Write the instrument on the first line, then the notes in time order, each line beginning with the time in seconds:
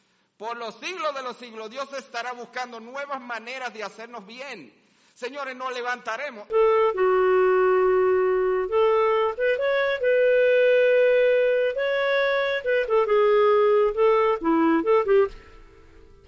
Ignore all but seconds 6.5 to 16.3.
clarinet
6.50 A4
6.94 F#4
8.68 A4
9.37 B4
9.58 C#5
10.00 B4
11.75 C#5
12.64 B4
12.87 A4
13.06 G#4
13.94 A4
14.41 E4
14.83 A4
15.05 G4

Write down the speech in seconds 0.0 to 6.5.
Por los siglos de los siglos, Dios estará buscando nuevas maneras de hacernos bien. Señores, nos levantaremos.